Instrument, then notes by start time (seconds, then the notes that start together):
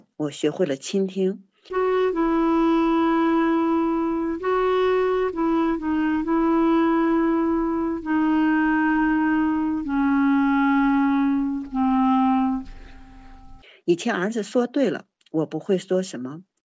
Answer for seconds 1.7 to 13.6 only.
clarinet
1.70 F#4
2.12 E4
4.40 F#4
5.33 E4
5.78 D#4
6.23 E4
8.02 D#4
9.84 C#4
11.71 C4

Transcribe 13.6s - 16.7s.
以前儿子说对了，我不会说什么；